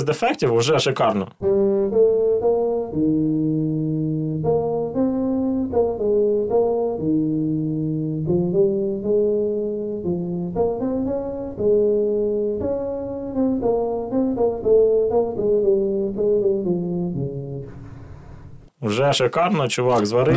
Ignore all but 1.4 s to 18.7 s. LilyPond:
\new Staff \with { instrumentName = "tuba" } { \time 4/4 \tempo 4 = 118 g4 a4 ais4 dis4~ | dis2 ais4 c'4~ | c'8 ais8 gis4 ais4 dis4~ | dis4. f8 g4 gis4~ |
gis4 f4 ais8 c'8 cis'4 | gis2 cis'4. c'8 | ais4 c'8 ais8 a4 ais8 gis8 | g4 gis8 g8 f4 cis4 | }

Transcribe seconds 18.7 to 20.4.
Вже шикарно, чувак, зварив.